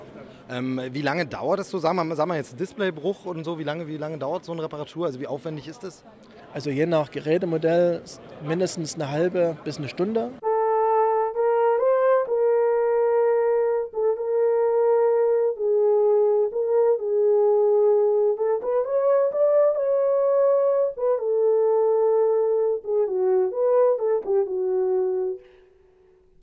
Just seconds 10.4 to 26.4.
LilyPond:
\new Staff \with { instrumentName = "horn" } { \time 4/4 \tempo 4 = 128 a'2 ais'4 c''4 | ais'2.~ ais'8 a'8 | ais'2. gis'4~ | gis'4 ais'4 gis'2~ |
gis'4 a'8 b'8 cis''4 d''4 | cis''2~ cis''8 b'8 a'4~ | a'2~ a'8 gis'8 fis'4 | b'4 a'8 g'8 fis'2 | }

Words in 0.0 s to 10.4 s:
Ähm, wie lange dauert das so? Sagen wir, sagen wir jetzt Displaybruch und so, wie lange, wie lange dauert so eine Reparatur? Also wie aufwendig ist das? Also je nach Gerätemodell mindestens eine halbe bis eine Stunde.